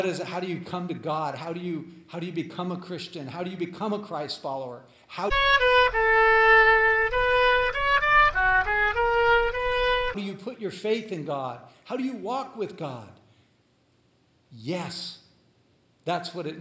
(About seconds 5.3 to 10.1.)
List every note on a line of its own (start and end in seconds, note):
5.30 5.59 C#5
5.59 5.90 B4
5.92 7.11 A4
7.11 7.72 B4
7.73 8.01 C#5
8.01 8.31 D5
8.34 8.64 F#4
8.65 8.94 G#4
8.94 9.53 A#4
9.53 10.13 B4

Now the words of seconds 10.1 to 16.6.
do you put your faith in God? How do you walk with God? Yes. That's what it